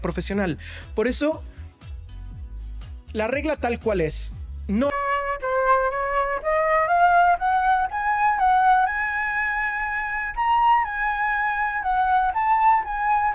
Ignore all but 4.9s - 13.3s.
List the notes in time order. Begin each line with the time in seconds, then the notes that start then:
4.90 C#5
5.41 C5
5.91 C#5
6.42 D#5
6.87 F5
7.38 F#5
7.90 G#5
8.38 F#5
8.86 G#5
10.35 A#5
10.84 G#5
11.82 F#5
12.34 A5
12.84 G#5